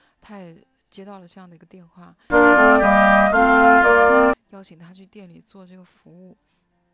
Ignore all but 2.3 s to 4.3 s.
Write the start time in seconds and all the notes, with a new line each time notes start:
2.30 A#3 D4 F4 D5
2.55 A3 C4
2.79 G3 A#3 G4 D#5
3.30 A3 C4 F4 F5
3.82 A#3 D5
4.09 C4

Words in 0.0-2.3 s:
他也。接到了这样的一个电话，